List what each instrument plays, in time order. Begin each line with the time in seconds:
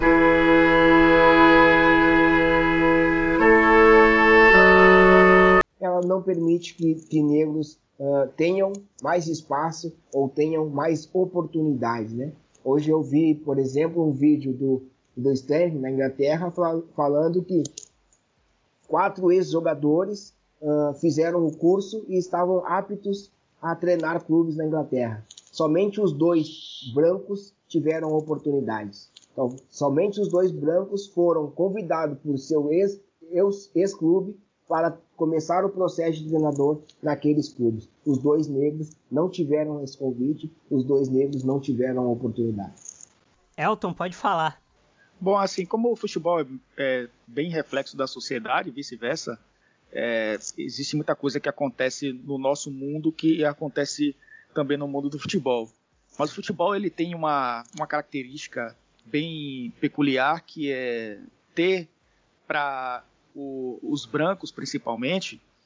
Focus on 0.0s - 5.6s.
0.00 bassoon E3, clarinet E4, oboe G#4, flute B4
3.38 bassoon A3, oboe A4, flute C#5
4.49 bassoon F#3, clarinet F#4, flute D#5